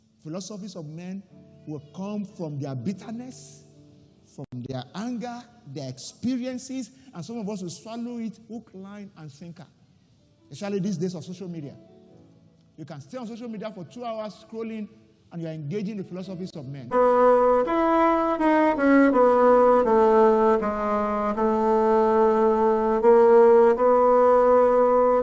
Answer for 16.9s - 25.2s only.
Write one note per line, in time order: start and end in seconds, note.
16.90 17.64 B3
17.65 18.38 E4
18.38 18.75 D#4
18.77 19.12 C#4
19.12 19.84 B3
19.84 20.58 A3
20.60 21.34 G#3
21.35 23.01 A3
23.01 23.75 A#3
23.76 25.22 B3